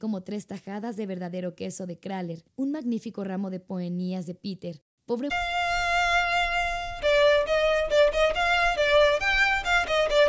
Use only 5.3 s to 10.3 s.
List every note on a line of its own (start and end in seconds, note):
5.30 7.01 F5
7.02 7.45 D5
7.46 7.89 D#5
7.90 8.11 D5
8.12 8.34 D#5
8.34 8.77 F5
8.77 9.20 D5
9.20 9.63 G5
9.64 9.86 F5
9.87 10.08 D#5
10.09 10.29 D5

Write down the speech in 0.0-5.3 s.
como tres tajadas de verdadero queso de Kraler, un magnífico ramo de poenías de Peter. Pobre